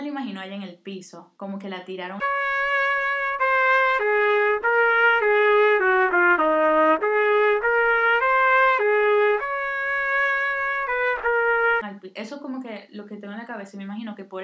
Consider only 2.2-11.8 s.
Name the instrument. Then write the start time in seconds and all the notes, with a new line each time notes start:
trumpet
2.20 C#5
3.39 C5
3.99 G#4
4.63 A#4
5.21 G#4
5.79 F#4
6.12 F4
6.38 D#4
7.01 G#4
7.62 A#4
8.21 C5
8.79 G#4
9.40 C#5
10.87 B4
11.23 A#4